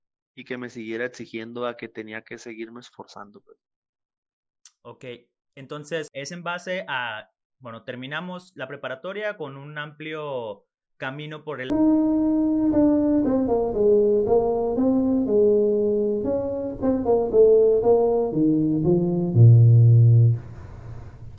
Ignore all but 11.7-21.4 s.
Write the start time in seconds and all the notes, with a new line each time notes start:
11.70 D#4
12.72 D4
13.24 C4
13.48 A#3
13.73 G#3
14.26 A#3
14.76 C4
15.26 G#3
16.23 C#4
16.82 C4
17.05 A#3
17.31 A3
17.82 A#3
18.32 D#3
18.84 F3
19.34 A#2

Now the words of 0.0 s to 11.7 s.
y que me siguiera exigiendo a que tenía que seguirme esforzando. Pues. Ok, entonces es en base a, bueno, terminamos la preparatoria con un amplio camino por el